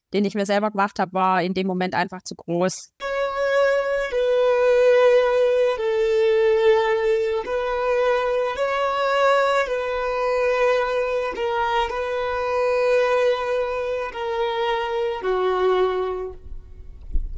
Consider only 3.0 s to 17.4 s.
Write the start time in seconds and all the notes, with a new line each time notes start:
3.00 C#5
4.11 B4
5.77 A4
7.45 B4
8.56 C#5
9.67 B4
11.35 A#4
11.89 B4
14.12 A#4
15.22 F#4